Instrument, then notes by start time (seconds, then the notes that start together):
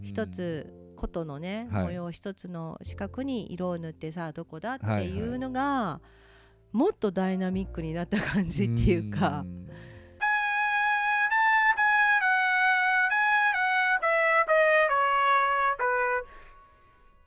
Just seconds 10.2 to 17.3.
trumpet
10.20 G#5
11.30 A5
11.76 G#5
12.20 F#5
13.09 G#5
13.53 F#5
14.01 E5
14.47 D#5
14.88 C#5
15.79 B4